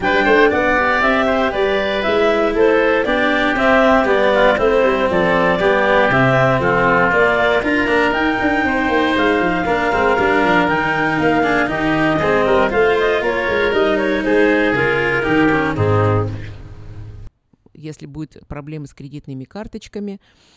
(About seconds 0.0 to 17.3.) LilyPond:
<<
  \new Staff \with { instrumentName = "clarinet" } { \time 4/4 \tempo 4 = 118 g''4 fis''4 e''4 d''4 | e''4 c''4 d''4 e''4 | d''4 c''4 d''2 | e''4 a'4 d''4 ais''4 |
g''2 f''2~ | f''4 g''4 f''4 dis''4~ | dis''4 f''8 dis''8 cis''4 dis''8 cis''8 | c''4 ais'2 gis'4 | }
  \new Staff \with { instrumentName = "oboe" } { \time 4/4 b'8 c''8 d''4. c''8 b'4~ | b'4 a'4 g'2~ | g'8 f'8 e'4 a'4 g'4~ | g'4 f'2 ais'4~ |
ais'4 c''2 ais'4~ | ais'2~ ais'8 gis'8 g'4 | gis'8 ais'8 c''4 ais'2 | gis'2 g'4 dis'4 | }
  \new Staff \with { instrumentName = "cello" } { \time 4/4 d'4. g'2~ g'8 | e'2 d'4 c'4 | b4 c'2 b4 | c'2 ais4 f'8 d'8 |
dis'2. d'8 c'8 | d'4 dis'4. d'8 dis'4 | c'4 f'2 dis'4~ | dis'4 f'4 dis'8 cis'8 c'4 | }
  \new Staff \with { instrumentName = "tuba" } { \time 4/4 g8 a8 b4 c'4 g4 | gis4 a4 b4 c'4 | g4 a8 g8 f4 g4 | c4 f4 ais4 d'8 ais8 |
dis'8 d'8 c'8 ais8 gis8 f8 ais8 gis8 | g8 f8 dis4 ais4 dis4 | gis8 g8 a4 ais8 gis8 g4 | gis4 cis4 dis4 gis,4 | }
>>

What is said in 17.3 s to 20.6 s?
если будет проблемы с кредитными карточками,